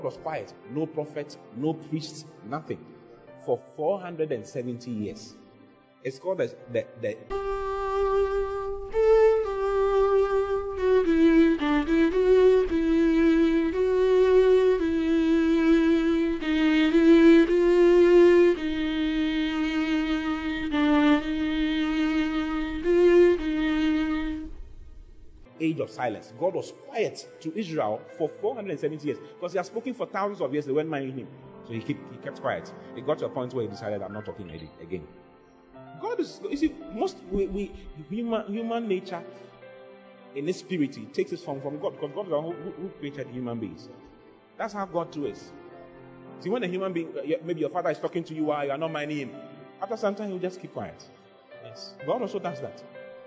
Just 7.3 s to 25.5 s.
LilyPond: \new Staff \with { instrumentName = "viola" } { \time 4/4 \tempo 4 = 112 g'2. a'4 | g'2~ g'8 fis'8 e'4 | d'8 e'8 fis'4 e'2 | fis'2 e'2~ |
e'4 dis'4 e'4 f'4~ | f'4 dis'2.~ | dis'4 d'4 dis'2~ | dis'4 f'4 dis'2 | }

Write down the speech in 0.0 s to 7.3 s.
was quiet. No prophet, no priest, nothing. For 470 years. It's called the, the, the,